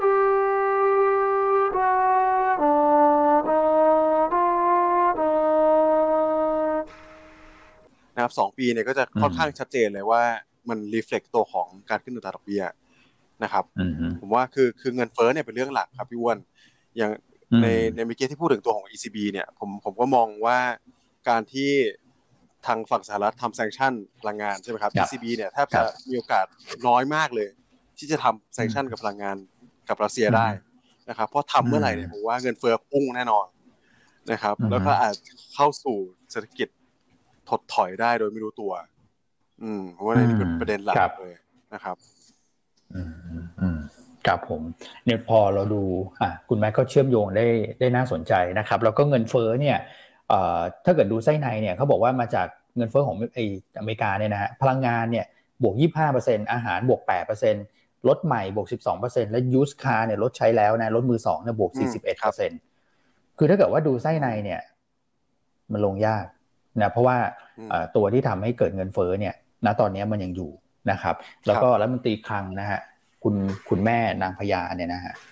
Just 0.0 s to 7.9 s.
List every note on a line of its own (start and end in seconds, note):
0.00 1.71 G4
1.73 2.58 F#4
2.58 3.44 D4
3.46 4.30 D#4
4.30 5.15 F4
5.15 6.86 D#4